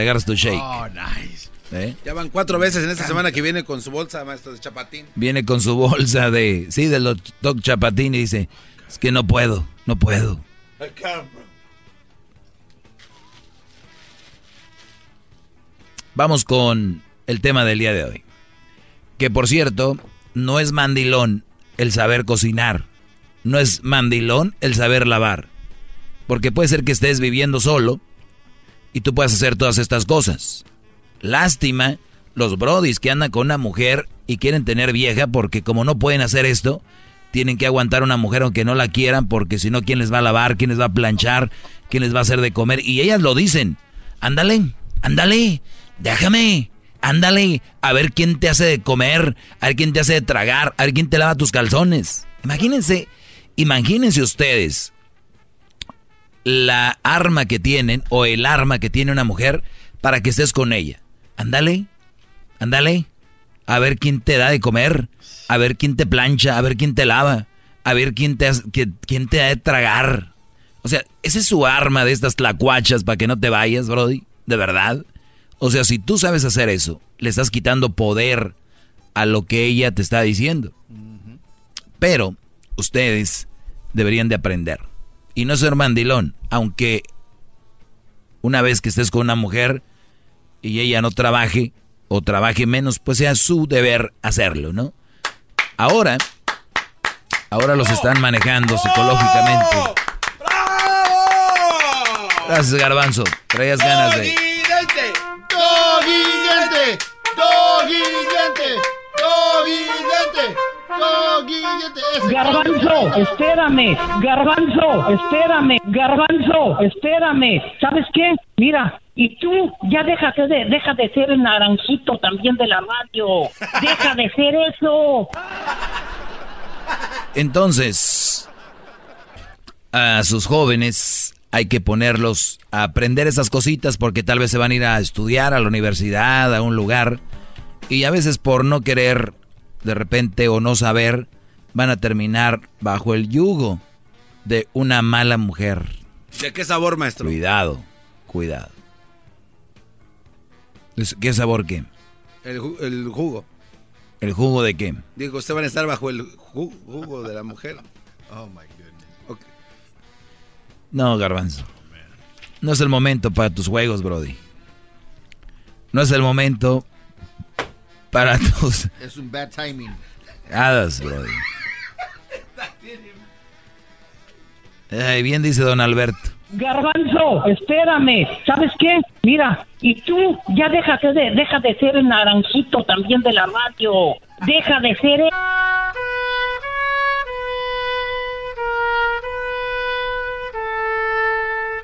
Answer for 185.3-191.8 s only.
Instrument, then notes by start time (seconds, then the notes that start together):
oboe
185.30 F#4
185.95 B4
186.62 C#5
187.25 B4
188.56 A#4
189.22 B4
190.53 A4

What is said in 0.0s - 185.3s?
agarras tu shake. Oh, nice. ¿Eh? Ya van cuatro veces en esta semana que viene con su bolsa, maestro de chapatín. Viene con su bolsa de, sí, de los Doc Chapatín y dice, es que no puedo, no puedo. Vamos con el tema del día de hoy. Que por cierto, no es mandilón el saber cocinar. No es mandilón el saber lavar. Porque puede ser que estés viviendo solo y tú puedas hacer todas estas cosas. Lástima los brodis que andan con una mujer y quieren tener vieja porque como no pueden hacer esto, tienen que aguantar a una mujer aunque no la quieran porque si no, ¿quién les va a lavar? ¿Quién les va a planchar? ¿Quién les va a hacer de comer? Y ellas lo dicen. Ándale, ándale, déjame, ándale, a ver quién te hace de comer, a ver quién te hace de tragar, a ver quién te lava tus calzones. Imagínense, imagínense ustedes la arma que tienen o el arma que tiene una mujer para que estés con ella. Ándale, ándale. A ver quién te da de comer, a ver quién te plancha, a ver quién te lava, a ver quién te, quién te da de tragar. O sea, esa es su arma de estas tlacuachas para que no te vayas, Brody. De verdad. O sea, si tú sabes hacer eso, le estás quitando poder a lo que ella te está diciendo. Pero ustedes deberían de aprender. Y no ser mandilón, aunque una vez que estés con una mujer y ella no trabaje o trabaje menos, pues sea su deber hacerlo, ¿no? Ahora, ahora los están manejando psicológicamente. Gracias, Garbanzo. Traías ganas de... Garbanzo, espérame, garbanzo, espérame, garbanzo, espérame. ¿Sabes qué? Mira, y tú ya déjate de, deja de ser el naranjito también de la radio. Deja de ser eso. Entonces, a sus jóvenes hay que ponerlos a aprender esas cositas porque tal vez se van a ir a estudiar a la universidad, a un lugar, y a veces por no querer de repente o no saber, van a terminar bajo el yugo de una mala mujer. ¿De qué sabor, maestro? Cuidado, cuidado. ¿Qué sabor qué? El, el jugo. ¿El jugo de qué? Digo, usted van a estar bajo el jugo de la mujer. Oh my goodness. No, Garbanzo. No es el momento para tus juegos, Brody. No es el momento para tus. Es un bad timing. Hadas, Brody. Ay, bien dice don Alberto. Garbanzo, espérame. ¿Sabes qué? Mira, y tú ya déjate de, deja de ser el naranjito también de la radio. Deja de ser